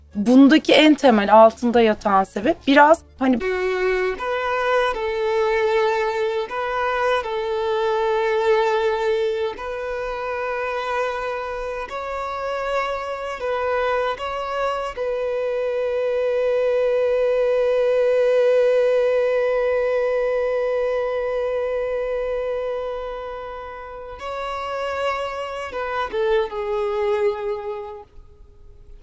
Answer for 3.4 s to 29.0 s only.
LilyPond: \new Staff \with { instrumentName = "violin" } { \time 4/4 \tempo 4 = 78 fis'4 b'4 a'2 | b'4 a'2. | b'2. cis''4~ | cis''4 b'4 cis''4 b'4~ |
b'1~ | b'1~ | b'2. cis''4~ | cis''4 b'8 a'8 gis'2 | }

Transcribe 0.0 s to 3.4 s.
Bundaki en temel altında yatan sebep biraz hani